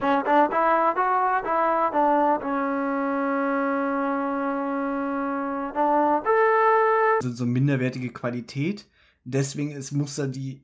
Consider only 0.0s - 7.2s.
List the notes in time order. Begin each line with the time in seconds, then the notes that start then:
0.00 C#4
0.26 D4
0.51 E4
0.95 F#4
1.44 E4
1.92 D4
2.41 C#4
5.74 D4
6.25 A4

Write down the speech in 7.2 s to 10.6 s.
sind so minderwertige Qualität. Deswegen ist, muss da die